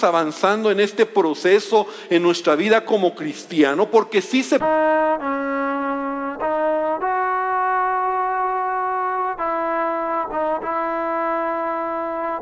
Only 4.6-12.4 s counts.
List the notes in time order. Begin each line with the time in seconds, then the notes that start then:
4.60 D#4
5.19 C#4
6.40 D#4
7.00 F#4
9.38 E4
10.31 D#4
10.62 E4